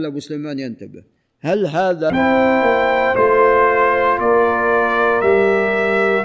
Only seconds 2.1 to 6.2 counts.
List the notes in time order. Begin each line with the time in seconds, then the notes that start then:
2.10 C4 E4 C5 G5
2.62 A#3
3.15 A3 F4 C5
4.18 A#3 A#4 D5
5.21 G3 G4 E5